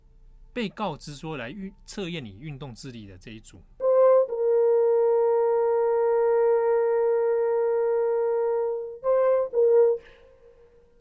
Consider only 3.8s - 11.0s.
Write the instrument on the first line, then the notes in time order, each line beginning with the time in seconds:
horn
3.80 C5
4.28 A#4
9.02 C5
9.53 A#4